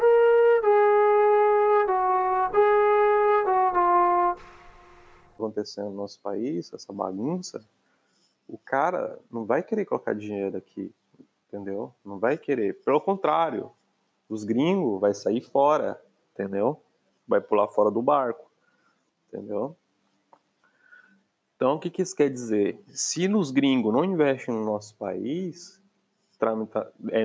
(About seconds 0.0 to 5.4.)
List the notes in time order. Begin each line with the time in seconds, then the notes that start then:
0.00 A#4
0.62 G#4
1.87 F#4
2.53 G#4
3.45 F#4
3.73 F4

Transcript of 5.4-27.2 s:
acontecendo no nosso país, essa bagunça, o cara não vai querer colocar dinheiro aqui, entendeu? Não vai querer. Pelo contrário, os gringos vai sair fora, entendeu? Vai pular fora do barco. entendeu? Então, o que, que isso quer dizer? Se os gringos não investem no nosso país, é